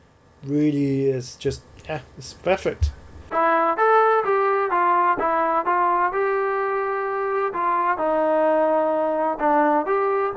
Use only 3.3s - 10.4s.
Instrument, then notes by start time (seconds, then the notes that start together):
trombone
3.31 E4
3.77 A4
4.24 G4
4.70 F4
5.19 E4
5.65 F4
6.12 G4
7.53 F4
7.97 D#4
9.39 D4
9.86 G4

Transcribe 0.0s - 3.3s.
really is just yeah, it's perfect.